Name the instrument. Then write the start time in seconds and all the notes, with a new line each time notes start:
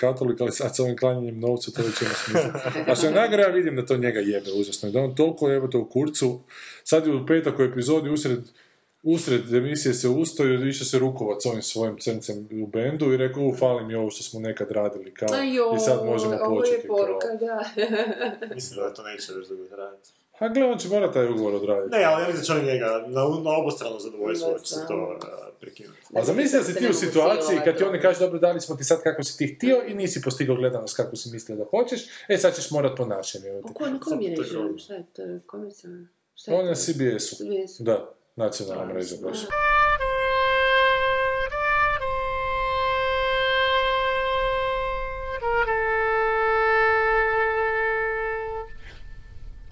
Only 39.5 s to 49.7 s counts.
oboe
39.50 D5
39.99 C5
41.50 D5
42.00 C5
45.41 A#4
45.66 A4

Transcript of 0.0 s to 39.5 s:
katolik, ali sad s ovim klanjanjem novcu to već ima smisla. A što je nagra, ja vidim da to njega jebe užasno. i Da on toliko jebe to u kurcu. Sad je u petak u epizodi usred usred emisije se ustoju, išao se rukovat s ovim svojim crncem u bendu i rekao, u, fali mi ovo što smo nekad radili, kao, i sad možemo ovo početi. je kao. poruka, da. Mislim da to neće još dugo trajati. A gle, on će morat taj ugovor odraditi. Ne, ali ja mislim da će oni njega na, na obostrano zadovoljstvo će se to uh, prekinuti. A zamisli da si se ti ne u situaciji kad ti oni kažu dobro dali smo ti sad kako si ti htio i nisi postigao gledanost kako si mislio da hoćeš, e sad ćeš morat po našem. evo te. A ko, na kom je režim? Šta je to? Komercijalno? Šta je On je na? CBS-u. CBS-u. Da, nacionalna mreža baš.